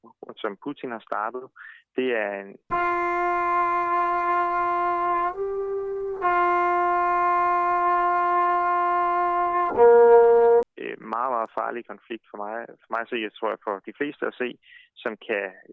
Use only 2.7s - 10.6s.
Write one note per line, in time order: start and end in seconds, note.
2.70 5.34 F4
5.34 6.21 G4
6.21 9.74 F4
9.76 10.63 A#3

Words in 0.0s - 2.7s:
som Putin har startet, det er en